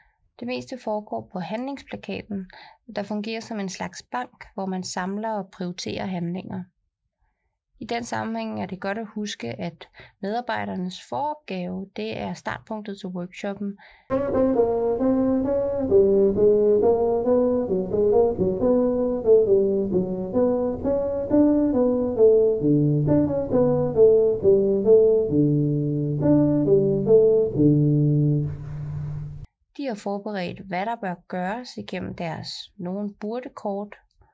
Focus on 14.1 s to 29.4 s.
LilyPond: \new Staff \with { instrumentName = "tuba" } { \time 4/4 \tempo 4 = 134 cis'8 c'8 ais4 c'4 cis'4 | g4 gis4 ais4 b4 | fis8 gis8 ais8 fis8 b4. a8 | g4 fis4 b4 cis'4 |
d'4 b4 a4 d4 | d'8 cis'8 b4 a4 g4 | a4 d2 d'4 | g4 a4 d2 | }